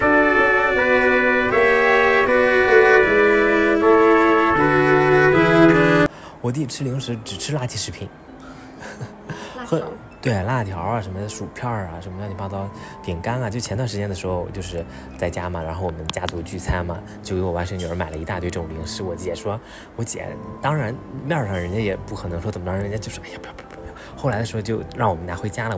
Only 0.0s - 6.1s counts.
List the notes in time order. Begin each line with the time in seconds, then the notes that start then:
0.00 D4 F#4 A4 D5
0.37 C#4
0.74 B3 B4
1.49 A#3 G4 C#5 E5
2.26 B3 F#4 B4 D5
2.67 A3
3.03 G#3 E4
3.80 A3 A4 C#5
4.54 D3 F#4 B4
5.32 E3 E4 G#4
5.72 D4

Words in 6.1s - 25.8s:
我弟吃零食只吃垃圾食品，喝对辣条啊，什么薯片啊，什么乱七八糟饼干啊。就前段时间的时候，就是在家嘛，然后我们家族聚餐嘛，就给我外甥女儿买了一大堆这种零食。我姐说，我姐当然面上人家也不可能说怎么着，人家就说，哎呀不要不要不要。后来的时候就让我们拿回家了。